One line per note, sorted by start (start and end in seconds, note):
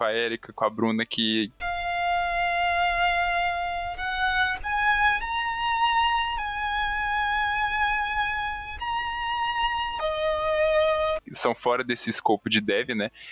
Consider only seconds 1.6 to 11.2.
1.60 3.96 F5
3.96 4.56 F#5
4.63 5.21 G#5
5.21 6.38 A#5
6.38 8.78 G#5
8.79 9.99 A#5
9.99 11.19 D#5